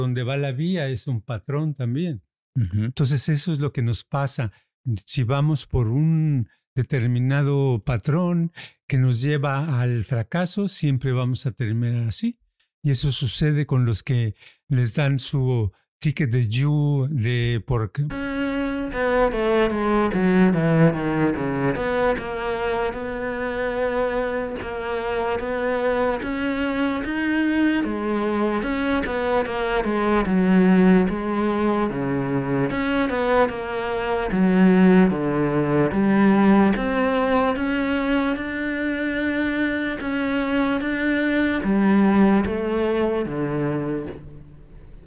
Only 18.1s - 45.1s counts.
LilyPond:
\new Staff \with { instrumentName = "cello" } { \time 4/4 \tempo 4 = 74 cis'4 b8 a8 gis8 fis8 e8 dis8 | cis8 b8 ais4 b2 | ais4 b4 cis'4 dis'4 | gis4 cis'8 b8 ais8 gis8 fis4 |
gis4 cis4 cis'8 b8 ais4 | fis4 d4 g4 c'4 | cis'4 d'2 cis'4 | d'4 g4 a4 d4 | }